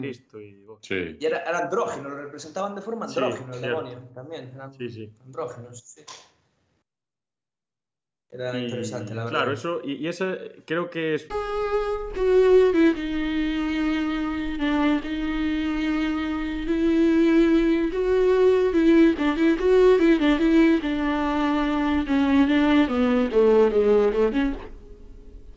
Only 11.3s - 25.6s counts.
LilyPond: \new Staff \with { instrumentName = "viola" } { \time 4/4 \tempo 4 = 145 gis'2 fis'4. e'8 | dis'1 | d'4 dis'2.~ | dis'4 e'2. |
fis'2 e'4 d'8 e'8 | fis'4 e'8 d'8 e'4 d'4~ | d'2 cis'4 d'4 | b4 a4 gis4 a8 cis'8 | }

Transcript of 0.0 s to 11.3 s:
Cristo. Y, sí. y era, andrógeno, lo representaban de forma andrógeno el demonio también. Eran sí, sí. andrógenos. Sí. Era interesante, la verdad. Claro, eso, y, eso creo que